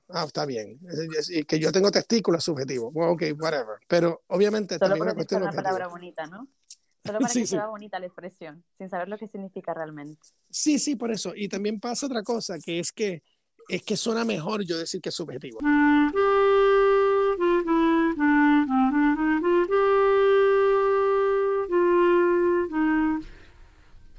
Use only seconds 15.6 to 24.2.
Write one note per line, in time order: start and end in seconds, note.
15.60 16.10 D4
16.12 17.37 G4
17.37 17.62 F4
17.63 18.13 E4
18.16 18.66 D4
18.66 18.90 C4
18.90 19.15 D4
19.15 19.40 D#4
19.40 19.66 F4
19.67 21.68 G4
21.68 22.68 F4
22.68 23.18 D#4